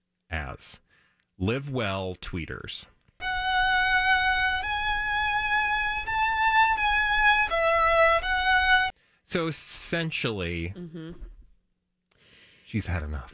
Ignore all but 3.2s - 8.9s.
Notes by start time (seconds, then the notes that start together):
3.20 F#5
4.63 G#5
6.06 A5
6.76 G#5
7.50 E5
8.22 F#5